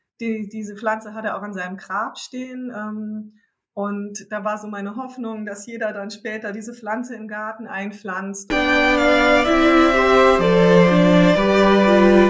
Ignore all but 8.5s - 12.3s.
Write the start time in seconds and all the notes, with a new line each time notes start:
8.50 B3 D4 D5 G5
8.97 F5
9.44 C4 E4 E5
9.93 G4 C5
10.38 F3 A4 D5
10.89 D4
11.35 G3 G4 B4
11.86 F4